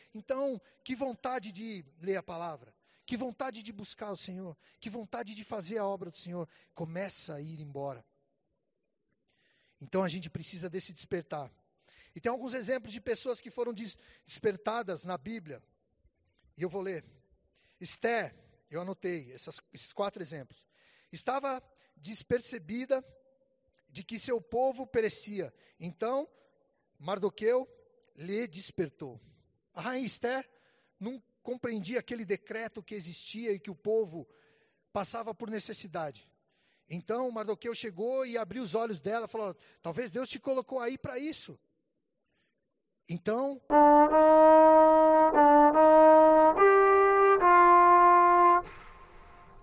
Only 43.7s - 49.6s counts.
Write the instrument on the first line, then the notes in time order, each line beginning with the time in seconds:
trombone
43.70 D4
44.10 D#4
45.34 D4
45.73 D#4
46.57 G4
47.40 F4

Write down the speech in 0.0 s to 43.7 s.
Então, que vontade de ler a palavra, que vontade de buscar o Senhor, que vontade de fazer a obra do Senhor, começa a ir embora. Então a gente precisa desse despertar. E tem alguns exemplos de pessoas que foram despertadas na Bíblia. E eu vou ler. Esther, eu anotei essas, esses quatro exemplos. Estava despercebida de que seu povo perecia. Então Mardoqueu lhe despertou. A rainha Esther não compreendia aquele decreto que existia e que o povo passava por necessidade. Então Mardoqueu chegou e abriu os olhos dela, falou: "Talvez Deus te colocou aí para isso". Então,